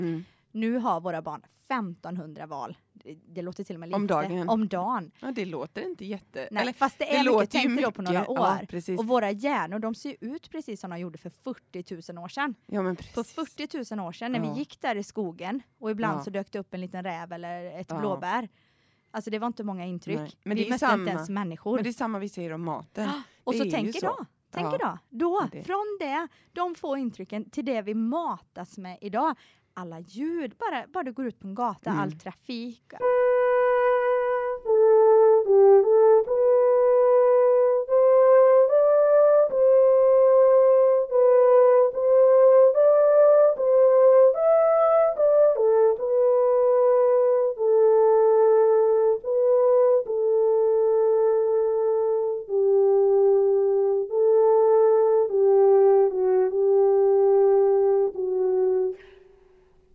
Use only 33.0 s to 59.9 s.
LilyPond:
\new Staff \with { instrumentName = "horn" } { \time 4/4 \tempo 4 = 74 b'2 a'4 g'8 a'8 | b'2 c''4 d''4 | c''2 b'4 c''4 | d''4 c''4 e''4 d''8 a'8 |
b'2 a'2 | b'4 a'2. | g'2 a'4. g'8~ | g'8 fis'8 g'2 fis'4 | }